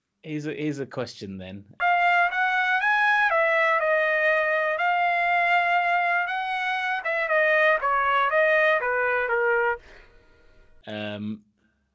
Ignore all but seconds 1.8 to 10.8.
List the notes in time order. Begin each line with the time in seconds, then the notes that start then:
1.80 F5
2.31 F#5
2.80 G#5
3.30 E5
3.79 D#5
4.77 F5
6.27 F#5
7.04 E5
7.28 D#5
7.80 C#5
8.30 D#5
8.80 B4
9.28 A#4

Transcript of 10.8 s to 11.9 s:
Um,